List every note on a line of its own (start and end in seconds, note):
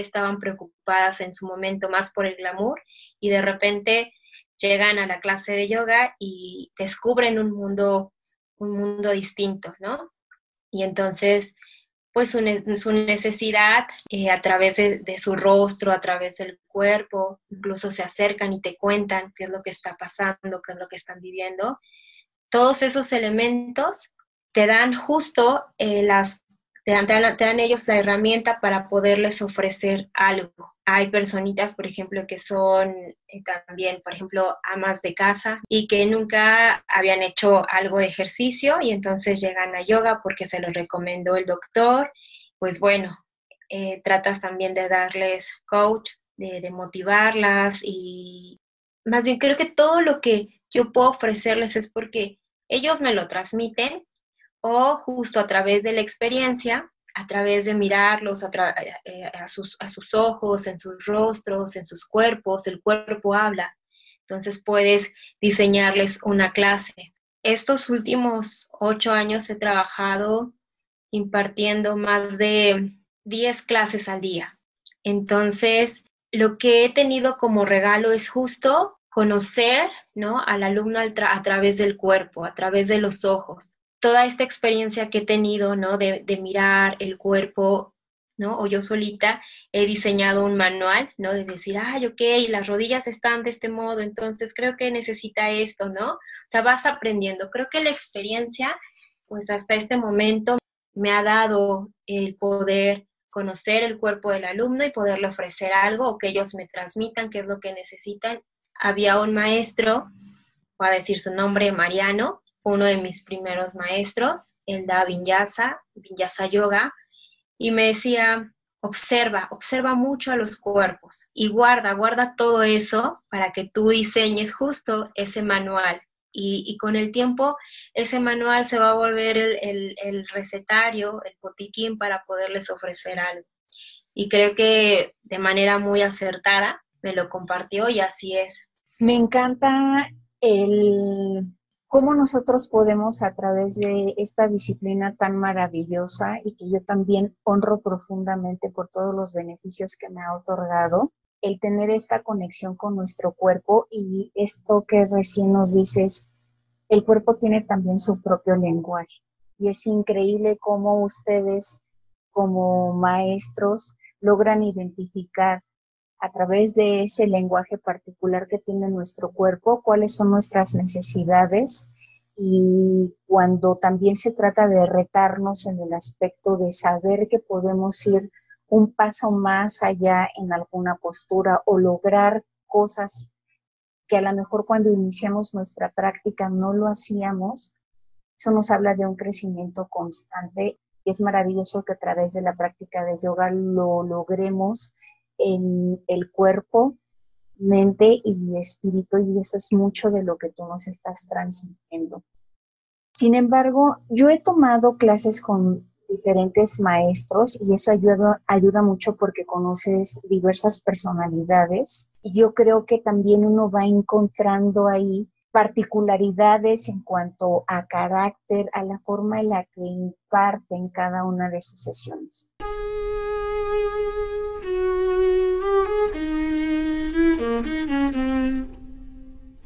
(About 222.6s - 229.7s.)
222.60 224.62 G#4
224.63 225.61 F#4
225.61 225.85 G4
225.85 226.10 G#4
226.14 227.14 D#4
227.14 227.39 E4
227.39 227.64 A#3
227.64 227.88 D#4
227.88 228.12 C#4
228.12 228.63 C4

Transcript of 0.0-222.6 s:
estaban preocupadas en su momento más por el glamour y de repente llegan a la clase de yoga y descubren un mundo, un mundo distinto, ¿no? Y entonces, pues su, necesidad eh, a través de, su rostro, a través del cuerpo, incluso se acercan y te cuentan qué es lo que está pasando, qué es lo que están viviendo. Todos esos elementos te dan justo eh, las, te dan, te dan, ellos la herramienta para poderles ofrecer algo. Hay personitas, por ejemplo, que son eh, también, por ejemplo, amas de casa y que nunca habían hecho algo de ejercicio y entonces llegan a yoga porque se lo recomendó el doctor. Pues bueno, eh, tratas también de darles coach, de, de motivarlas y más bien creo que todo lo que yo puedo ofrecerles es porque ellos me lo transmiten o justo a través de la experiencia, a través de mirarlos a, eh, a, sus, a sus ojos, en sus rostros, en sus cuerpos, el cuerpo habla. Entonces puedes diseñarles una clase. Estos últimos ocho años he trabajado impartiendo más de 10 clases al día. Entonces, lo que he tenido como regalo es justo conocer ¿no? al alumno a través del cuerpo, a través de los ojos toda esta experiencia que he tenido, ¿no? De, mirar el cuerpo, ¿no? O yo solita he diseñado un manual, ¿no? De decir, ay, ok, las rodillas están de este modo, entonces creo que necesita esto, ¿no? O sea, vas aprendiendo. Creo que la experiencia, pues hasta este momento, me ha dado el poder conocer el cuerpo del alumno y poderle ofrecer algo o que ellos me transmitan qué es lo que necesitan. Había un maestro, voy a decir su nombre, Mariano, uno de mis primeros maestros, él da vinyasa, vinyasa yoga, y me decía, observa, observa mucho a los cuerpos y guarda, guarda todo eso para que tú diseñes justo ese manual. Y, con el tiempo ese manual se va a volver el, el recetario, el botiquín para poderles ofrecer algo. Y creo que de manera muy acertada me lo compartió y así es. Me encanta el cómo nosotros podemos a través de esta disciplina tan maravillosa y que yo también honro profundamente por todos los beneficios que me ha otorgado, el tener esta conexión con nuestro cuerpo y esto que recién nos dices, el cuerpo tiene también su propio lenguaje. Y es increíble cómo ustedes como maestros logran identificar a través de ese lenguaje particular que tiene nuestro cuerpo, cuáles son nuestras necesidades y cuando también se trata de retarnos en el aspecto de saber que podemos ir un paso más allá en alguna postura o lograr cosas que a lo mejor cuando iniciamos nuestra práctica no lo hacíamos, eso nos habla de un crecimiento constante. Y es maravilloso que a través de la práctica de yoga lo logremos en el cuerpo, mente y espíritu, y eso es mucho de lo que tú nos estás transmitiendo. Sin embargo, yo he tomado clases con diferentes maestros y eso ayuda, ayuda mucho porque conoces diversas personalidades y yo creo que también uno va encontrando ahí particularidades en cuanto a carácter, a la forma en la que imparten cada una de sus sesiones.